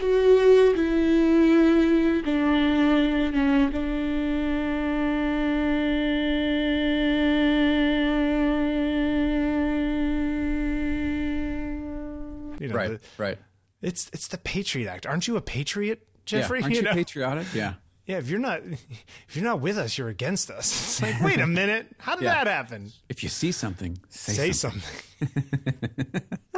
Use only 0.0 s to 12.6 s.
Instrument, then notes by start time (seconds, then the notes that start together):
viola
0.00 F#4
0.74 E4
2.25 D4
3.33 C#4
3.72 D4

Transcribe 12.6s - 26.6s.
You know, right, the- right. It's it's the Patriot Act. Aren't you a patriot, Jeffery? yeah. Aren't you know? patriotic? Yeah. Yeah, if you're not if you're not with us, you're against us. It's like, wait a minute, how did Yeah. that happen? If you see something, say, Say something. something.